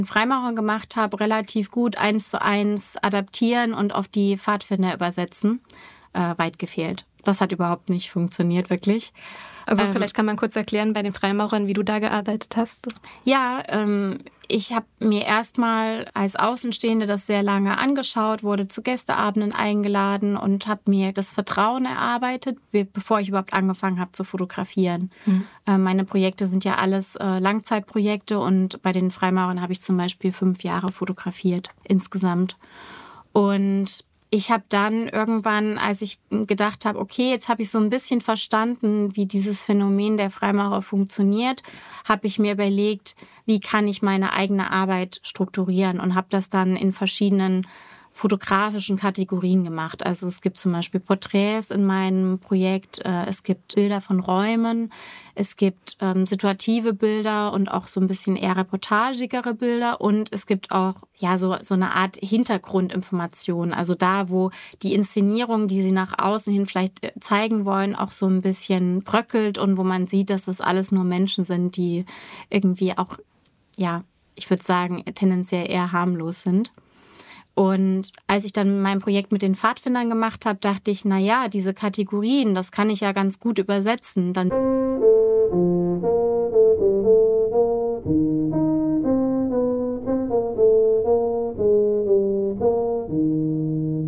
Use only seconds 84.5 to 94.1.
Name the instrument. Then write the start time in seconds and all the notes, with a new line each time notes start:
tuba
84.50 C4
85.00 A3
85.50 F3
86.02 A#3
86.51 A3
86.79 G3
87.03 A3
87.51 A#3
88.05 D#3
88.51 D#4
89.04 C4
89.50 B3
90.06 C4
90.30 A#3
90.56 A3
91.04 A#3
91.57 G#3
92.05 G3
92.60 A#3
93.08 D#3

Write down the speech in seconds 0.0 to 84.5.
Freimaurern gemacht habe, relativ gut eins zu eins adaptieren und auf die Pfadfinder übersetzen. Äh, weit gefehlt. Das hat überhaupt nicht funktioniert, wirklich. Also ähm, vielleicht kann man kurz erklären bei den Freimaurern, wie du da gearbeitet hast. Ja, ähm, ich habe mir erstmal als Außenstehende das sehr lange angeschaut, wurde zu Gästeabenden eingeladen und habe mir das Vertrauen erarbeitet, bevor ich überhaupt angefangen habe zu fotografieren. Mhm. Äh, meine Projekte sind ja alles äh, Langzeitprojekte und bei den Freimaurern habe ich zum Beispiel fünf Jahre fotografiert insgesamt. Und ich habe dann irgendwann, als ich gedacht habe, okay, jetzt habe ich so ein bisschen verstanden, wie dieses Phänomen der Freimaurer funktioniert, habe ich mir überlegt, wie kann ich meine eigene Arbeit strukturieren und habe das dann in verschiedenen fotografischen Kategorien gemacht. Also es gibt zum Beispiel Porträts in meinem Projekt, äh, es gibt Bilder von Räumen, es gibt ähm, situative Bilder und auch so ein bisschen eher reportagigere Bilder und es gibt auch ja so, so eine Art Hintergrundinformation. Also da, wo die Inszenierung, die sie nach außen hin vielleicht äh, zeigen wollen, auch so ein bisschen bröckelt und wo man sieht, dass das alles nur Menschen sind, die irgendwie auch, ja, ich würde sagen, tendenziell eher harmlos sind. Und als ich dann mein Projekt mit den Pfadfindern gemacht habe, dachte ich, na ja, diese Kategorien, das kann ich ja ganz gut übersetzen. Dann